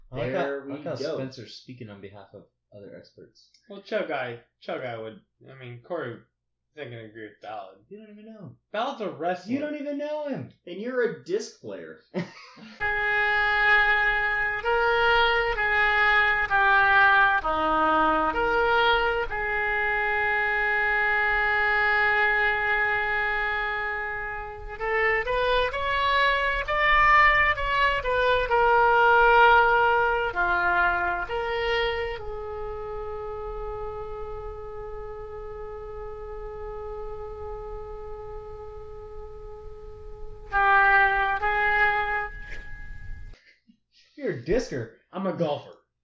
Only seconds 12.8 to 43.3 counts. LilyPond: \new Staff \with { instrumentName = "oboe" } { \time 4/4 \tempo 4 = 65 gis'2 ais'4 gis'4 | g'4 dis'4 ais'4 gis'4~ | gis'1~ | gis'4 a'8 b'8 cis''4 d''4 |
cis''8 b'8 ais'2 f'4 | ais'4 gis'2.~ | gis'1~ | gis'2 g'4 gis'4 | }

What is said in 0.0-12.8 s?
I like There how, we I like how go. Spencer's speaking on behalf of other experts. Well, Chug Guy, Chug Guy would. I mean, Corey isn't gonna agree with Ballad. You don't even know him. Ballad's a wrestler. You don't even know him. And you're a disc player.